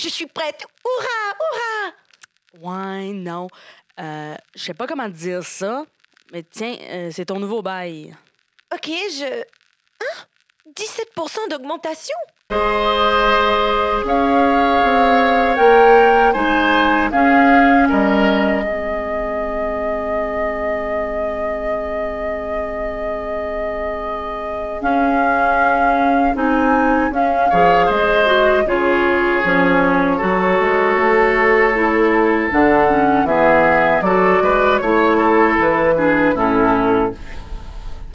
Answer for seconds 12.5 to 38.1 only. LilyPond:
<<
  \new Staff \with { instrumentName = "flute" } { \time 4/4 \tempo 4 = 78 dis''2 f''2 | g''4 gis''4 f''4 dis''4~ | dis''1~ | dis''1 |
f''2 gis''4 f''4 | dis''4 cis''2.~ | cis''2 fis''4 e''4 | d''4 cis''4 b'4 a'4 | }
  \new Staff \with { instrumentName = "oboe" } { \time 4/4 c''2 cis''2~ | cis''4 c''4 gis'4 ais'4 | gis'1~ | gis'1~ |
gis'2.~ gis'8 cis''8 | c''4 gis'2 a'4~ | a'2. gis'4 | a'8 b'8 cis''8 a'4 gis'8 e'4 | }
  \new Staff \with { instrumentName = "clarinet" } { \time 4/4 gis'1 | ais'4 dis'4 cis'2 | c'1~ | c'1 |
cis'2 dis'4 cis'8 gis'8~ | gis'8 fis'8 f'4 cis'4 fis'4~ | fis'4 e'4 d'8 cis'8 b4 | fis'4 e'4. d'8 cis'4 | }
  \new Staff \with { instrumentName = "bassoon" } { \time 4/4 gis2 cis'4 c'4 | ais4 gis4 cis'4 g4 | gis1~ | gis1 |
cis'2 c'4 cis'8 f8 | gis4 cis4 f4 fis8 gis8 | a2 d4 e4 | fis8 gis8 a4 e4 a,4 | }
>>